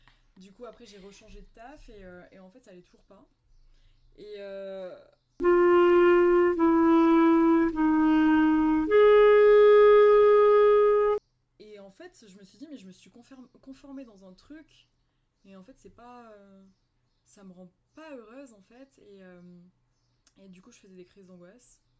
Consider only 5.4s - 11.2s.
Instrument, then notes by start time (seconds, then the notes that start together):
clarinet
5.40 F4
6.55 E4
7.72 D#4
8.87 G#4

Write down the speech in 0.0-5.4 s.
Du coup, après, j'ai rechangé de taf et, euh, et, en fait, ça allait toujours pas. Et, euh,